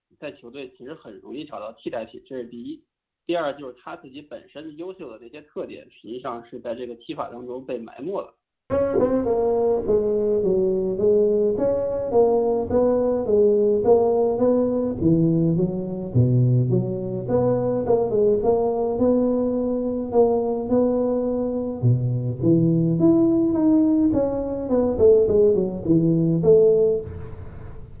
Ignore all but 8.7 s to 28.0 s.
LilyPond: \new Staff \with { instrumentName = "tuba" } { \time 4/4 \tempo 4 = 105 cis'8 c'8 ais4 gis4 fis4 | gis4 cis'4 ais4 b4 | gis4 ais4 b4 e4 | fis4 b,4 fis4 b4 |
ais8 gis8 ais4 b2 | ais4 b2 b,4 | e4 e'4 dis'4 cis'4 | b8 a8 gis8 fis8 e4 a4 | }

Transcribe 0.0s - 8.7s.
在球队其实很容易找到替代品，这是第一。第二就是他自己本身优秀的那些特点，实际上是在这个踢法当中被埋没了。